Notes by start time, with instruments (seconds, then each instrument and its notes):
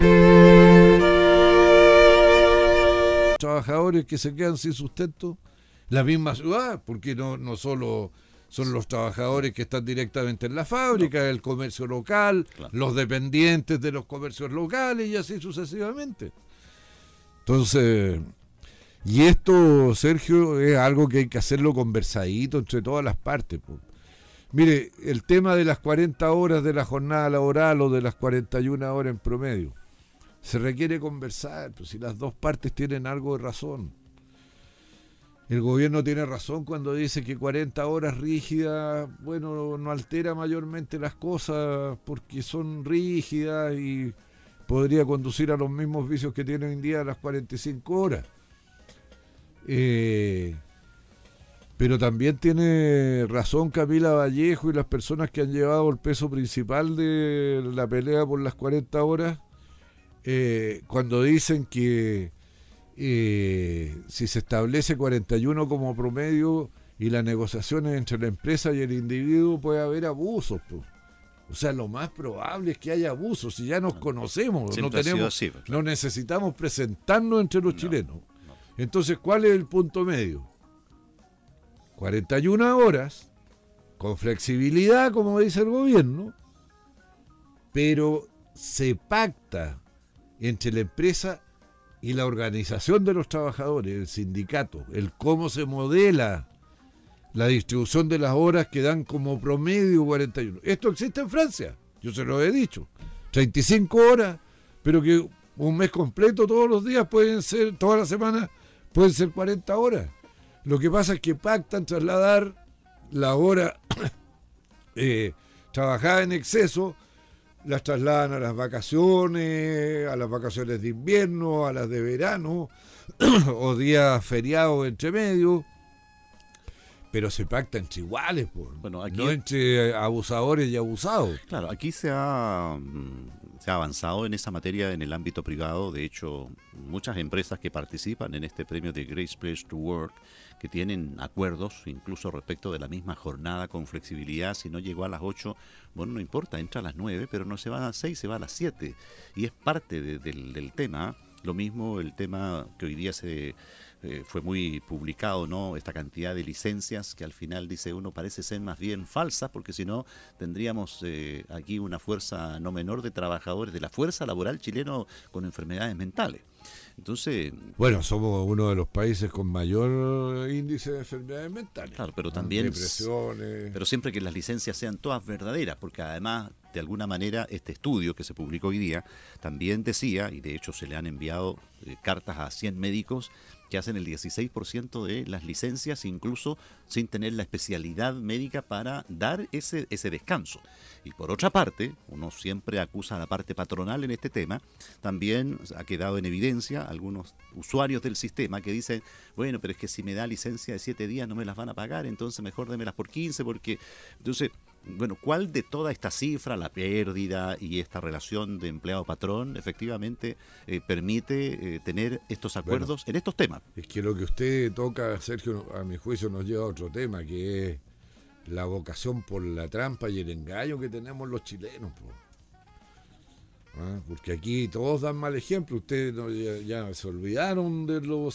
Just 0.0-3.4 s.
0.00 cello F3, viola F4, violin A4 C5
0.98 cello A#3, violin A#4 D5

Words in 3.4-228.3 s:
trabajadores que se quedan sin sustento la misma ciudad, porque no, no solo son los trabajadores que están directamente en la fábrica, el comercio local, los dependientes de los comercios locales y así sucesivamente. Entonces, y esto, Sergio, es algo que hay que hacerlo conversadito entre todas las partes. Mire, el tema de las 40 horas de la jornada laboral o de las 41 horas en promedio, se requiere conversar, pues si las dos partes tienen algo de razón. El gobierno tiene razón cuando dice que 40 horas rígidas, bueno, no altera mayormente las cosas porque son rígidas y podría conducir a los mismos vicios que tiene hoy en día las 45 horas. Eh, pero también tiene razón Camila Vallejo y las personas que han llevado el peso principal de la pelea por las 40 horas, eh, cuando dicen que eh, si se establece 41 como promedio y las negociaciones entre la empresa y el individuo puede haber abusos. O sea, lo más probable es que haya abusos. Si ya nos conocemos, no tenemos, pues, no necesitamos presentarnos entre los chilenos. Entonces, ¿cuál es el punto medio? 41 horas, con flexibilidad, como dice el gobierno, pero se pacta entre la empresa y la organización de los trabajadores, el sindicato, el cómo se modela la distribución de las horas que dan como promedio 41. Esto existe en Francia, yo se lo he dicho. 35 horas, pero que un mes completo todos los días pueden ser, toda la semana pueden ser 40 horas. Lo que pasa es que pactan trasladar la hora eh, trabajada en exceso las trasladan a las vacaciones, a las vacaciones de invierno, a las de verano, o días feriados entre medio. Pero se pacta entre iguales, bueno, aquí, no entre abusadores y abusados. Claro, aquí se ha, mm, se ha avanzado en esa materia en el ámbito privado. De hecho, muchas empresas que participan en este premio de Great Place to Work que tienen acuerdos incluso respecto de la misma jornada con flexibilidad. Si no llegó a las 8, bueno, no importa, entra a las 9, pero no se va a las 6, se va a las 7. Y es parte del, tema. Lo mismo el tema que hoy día se eh, fue muy publicado, ¿no? Esta cantidad de licencias que al final dice uno parece ser más bien falsa, porque si no tendríamos eh, aquí una fuerza no menor de trabajadores de la fuerza laboral chileno con enfermedades mentales. Entonces. Bueno, somos uno de los países con mayor índice de enfermedades mentales. Claro, pero también. Depresiones. Pero siempre que las licencias sean todas verdaderas, porque además, de alguna manera, este estudio que se publicó hoy día también decía, y de hecho se le han enviado eh, cartas a 100 médicos que hacen el 16% de las licencias, incluso sin tener la especialidad médica para dar ese, ese descanso. Y por otra parte, uno siempre acusa a la parte patronal en este tema, también ha quedado en evidencia algunos usuarios del sistema que dicen, bueno, pero es que si me da licencia de 7 días no me las van a pagar, entonces mejor démelas por 15, porque... Entonces, bueno, ¿cuál de toda esta cifra, la pérdida y esta relación de empleado-patrón, efectivamente eh, permite eh, tener estos acuerdos en estos temas? Es que lo que usted toca, Sergio, a mi juicio nos lleva a otro tema, que es la vocación por la trampa y el engaño que tenemos los chilenos. ¿Ah? Porque aquí todos dan mal ejemplo. Ustedes ya, se olvidaron de los